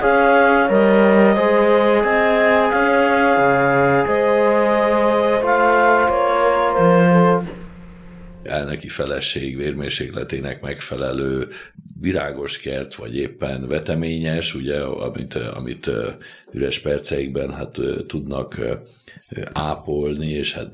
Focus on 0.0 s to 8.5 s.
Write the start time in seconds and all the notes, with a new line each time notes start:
0.00 C#4 G#4 C#5 F5
0.68 G3 A#4 D#5
1.35 G#3 G#4 C5
2.03 C4 D#5 G#5
2.70 C#4 C#5 F5
3.37 C#3
4.06 G#3 C5 D#5
5.40 A3 F4 F5
6.08 A#3 C#5
6.42 A#4
6.72 C5
6.78 F3
7.11 A4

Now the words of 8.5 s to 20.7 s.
elnöki feleség vérmérsékletének megfelelő virágos kert, vagy éppen veteményes, ugye, amit, amit üres perceikben hát tudnak ápolni, és hát